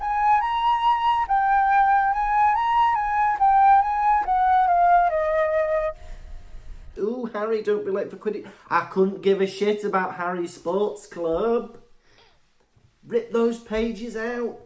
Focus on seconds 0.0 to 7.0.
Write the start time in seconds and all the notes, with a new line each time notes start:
0.00 G#5
0.40 A#5
1.27 G5
2.12 G#5
2.55 A#5
2.94 G#5
3.39 G5
3.81 G#5
4.25 F#5
4.67 F5
5.09 D#5